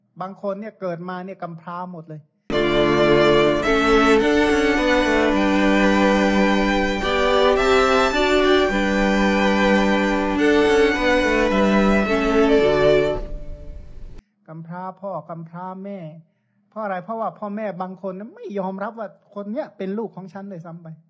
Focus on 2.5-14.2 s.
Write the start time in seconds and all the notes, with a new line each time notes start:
2.50 D3 A3 F4 D5
3.62 A3 C#4 A4 E5
4.19 D4 F#5
4.50 C#4
4.76 B3 B4
5.05 A3
5.32 G3 G5
7.00 B3 G4 D5
7.56 C4 E5 A5
8.12 D4 F#4 D5
8.44 G5
8.69 G3 D4 B4
10.35 D4 A4 F#5
10.68 C#4
10.93 B3 B4
11.23 A3
11.50 G3 E5
12.05 A3 C#4 A4
12.48 D5
12.58 D3 F#4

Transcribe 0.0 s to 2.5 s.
บางคนเนี่ยเกิดมาเนี่ยกำพร้าหมดเลย